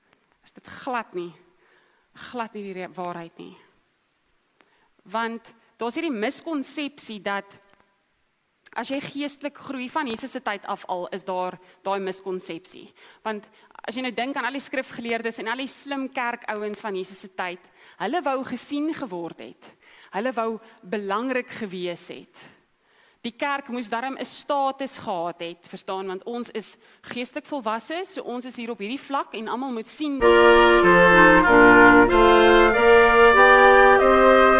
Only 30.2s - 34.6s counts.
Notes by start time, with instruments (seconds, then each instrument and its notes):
30.20 bassoon A#3, clarinet F4, oboe A#4, flute D5
30.82 bassoon F3, oboe A4, flute C5
31.12 clarinet D#4
31.42 bassoon A#2, oboe F4, flute A#4
31.49 clarinet D4
32.07 bassoon A3, clarinet F4, oboe C5, flute F5
32.72 bassoon A#3, clarinet A#4, oboe D5
33.33 bassoon B3, clarinet G4, flute G5
33.98 bassoon C4, oboe C5, flute D#5